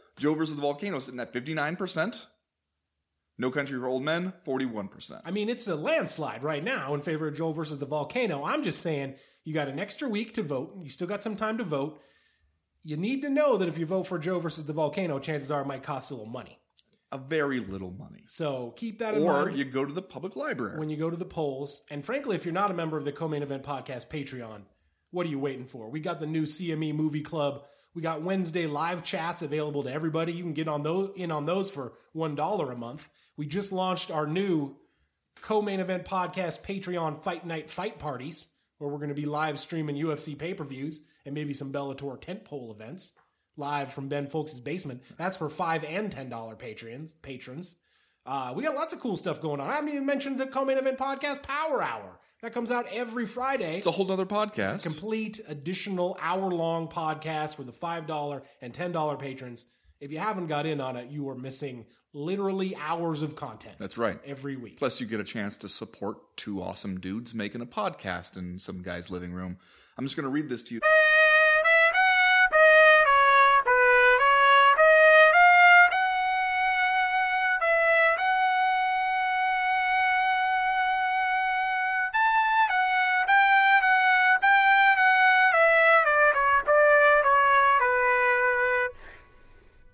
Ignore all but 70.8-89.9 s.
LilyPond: \new Staff \with { instrumentName = "trumpet" } { \time 4/4 \tempo 4 = 106 dis''4. e''8 fis''4 dis''4 | cis''4 b'4 cis''4 dis''4 | f''4 fis''2. | e''4 fis''2.~ |
fis''1 | a''4 fis''4 g''4 fis''4 | g''4 fis''4 e''4 d''8 cis''8 | d''4 cis''4 b'2 | }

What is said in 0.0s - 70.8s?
Joe versus the volcano sitting at 59%. No Country for Old Men, 41%. I mean, it's a landslide right now in favor of Joel versus the volcano. I'm just saying you got an extra week to vote. You still got some time to vote. You need to know that if you vote for Joe versus the volcano, chances are it might cost a little money. A very little money. So keep that in Or mind Or you go to the public library. when you go to the polls. And frankly, if you're not a member of the Co-Main Event Podcast Patreon, what are you waiting for? We got the new CME Movie Club. We got Wednesday live chats available to everybody. You can get on those in on those for one dollar a month. We just launched our new co-main event podcast Patreon Fight Night Fight Parties, where we're going to be live streaming UFC pay-per-views and maybe some Bellator tentpole events live from Ben Fowlkes' basement. That's for five and ten dollar patrons. Patrons. Uh, we got lots of cool stuff going on. I haven't even mentioned the co-main event podcast Power Hour. That comes out every Friday. It's a whole nother podcast. complete additional hour long podcast for the $5 and $10 patrons. If you haven't got in on it, you are missing literally hours of content That's right. every week. Plus, you get a chance to support two awesome dudes making a podcast in some guy's living room. I'm just going to read this to you.